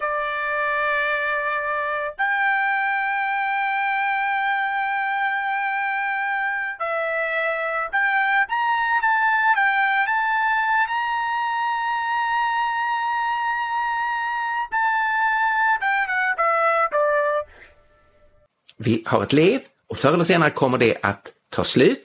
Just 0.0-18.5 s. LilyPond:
\new Staff \with { instrumentName = "trumpet" } { \time 4/4 \tempo 4 = 110 d''1 | g''1~ | g''1~ | g''8 e''2 g''4 ais''8~ |
ais''8 a''4 g''4 a''4. | ais''1~ | ais''2. a''4~ | a''4 g''8 fis''8 e''4 d''4 | }